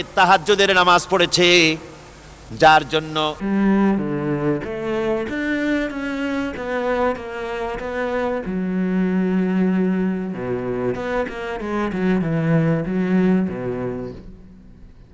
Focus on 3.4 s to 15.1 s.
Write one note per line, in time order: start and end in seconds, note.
3.40 3.97 G3
3.97 4.61 D3
4.64 5.27 A3
5.29 5.90 D4
5.90 6.53 C#4
6.56 7.16 B3
7.16 7.79 A#3
7.79 8.42 B3
8.45 10.33 F#3
10.33 10.94 B2
10.94 11.26 B3
11.28 11.60 A#3
11.60 11.91 G#3
11.92 12.21 F#3
12.21 12.84 E3
12.85 13.48 F#3
13.49 14.12 B2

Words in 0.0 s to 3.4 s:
তাহাজ্জুদের নামাজ পড়েছে, যার জন্য